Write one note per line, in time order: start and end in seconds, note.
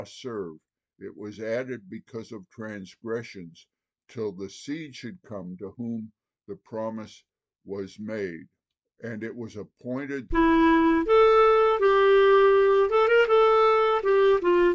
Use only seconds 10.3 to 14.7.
10.32 11.06 E4
11.06 11.79 A4
11.79 12.89 G4
12.89 13.07 A4
13.07 13.26 A#4
13.27 14.01 A4
14.02 14.39 G4
14.41 14.74 F4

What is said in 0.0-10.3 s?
serve? It was added because of transgressions, till the seed should come to whom the promise was made and it was appointed